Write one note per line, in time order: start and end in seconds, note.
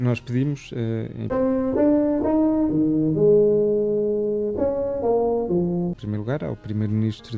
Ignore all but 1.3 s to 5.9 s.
1.30 1.75 C4
1.75 2.22 D4
2.24 2.70 D#4
2.70 3.15 D#3
3.15 4.54 G#3
4.57 5.02 C#4
5.02 5.48 A#3
5.48 5.93 F3